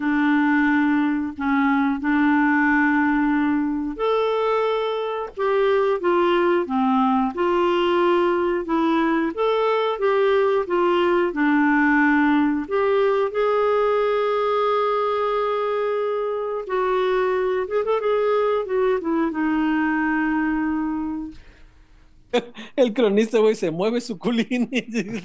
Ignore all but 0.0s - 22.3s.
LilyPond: \new Staff \with { instrumentName = "clarinet" } { \time 4/4 \tempo 4 = 90 d'2 cis'4 d'4~ | d'2 a'2 | g'4 f'4 c'4 f'4~ | f'4 e'4 a'4 g'4 |
f'4 d'2 g'4 | gis'1~ | gis'4 fis'4. gis'16 a'16 gis'4 | fis'8 e'8 dis'2. | }